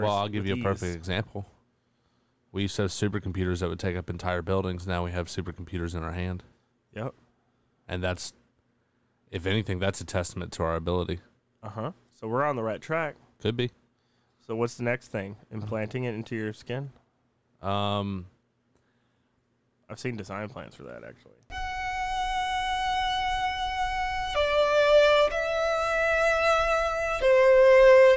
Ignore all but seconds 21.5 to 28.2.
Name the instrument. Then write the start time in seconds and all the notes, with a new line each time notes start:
violin
21.50 F#5
24.34 D5
25.31 E5
27.21 C5